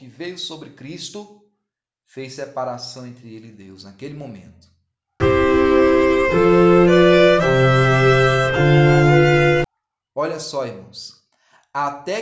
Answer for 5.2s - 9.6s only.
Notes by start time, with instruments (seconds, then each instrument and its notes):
5.20 double bass C4, viola E4, clarinet G4, violin C5
6.30 double bass F3, viola F4, clarinet A4
6.86 clarinet B4, violin D5
7.39 double bass C3, viola G4, clarinet C5, violin E5
8.54 double bass D3, viola F4, violin F5
9.09 clarinet B4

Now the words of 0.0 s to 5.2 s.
que veio sobre Cristo, fez separação entre ele e Deus naquele momento.